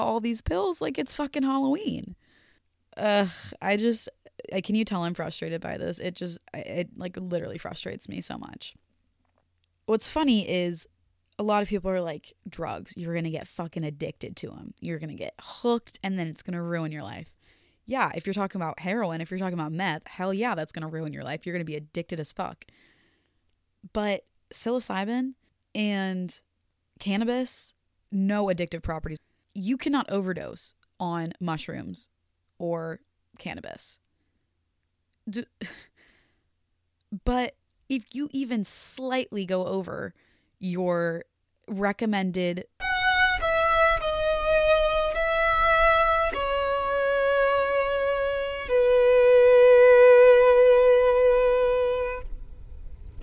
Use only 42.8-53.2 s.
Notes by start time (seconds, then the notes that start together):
42.80 F#5
43.41 E5
44.00 D#5
45.14 E5
46.33 C#5
48.68 B4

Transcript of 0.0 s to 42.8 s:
all these pills like it's fucking Halloween. Ugh, I just, can you tell I'm frustrated by this? It just, it like literally frustrates me so much. What's funny is a lot of people are like, drugs, you're going to get fucking addicted to them. You're going to get hooked and then it's going to ruin your life yeah, if you're talking about heroin, if you're talking about meth, hell yeah, that's going to ruin your life. You're going to be addicted as fuck. But psilocybin and cannabis, no addictive properties. You cannot overdose on mushrooms or cannabis. Do, but if you even slightly go over your recommended